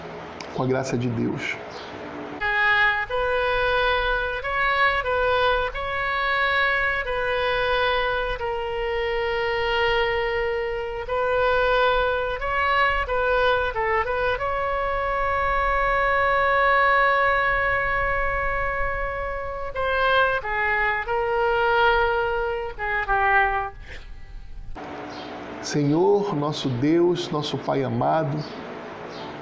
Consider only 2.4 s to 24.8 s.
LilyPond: \new Staff \with { instrumentName = "oboe" } { \time 4/4 \tempo 4 = 90 gis'4 b'2 cis''4 | b'4 cis''2 b'4~ | b'4 ais'2.~ | ais'4 b'2 cis''4 |
b'4 a'8 b'8 cis''2~ | cis''1~ | cis''2 c''4 gis'4 | ais'2~ ais'8 gis'8 g'4 | }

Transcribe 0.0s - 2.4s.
com a graça de Deus.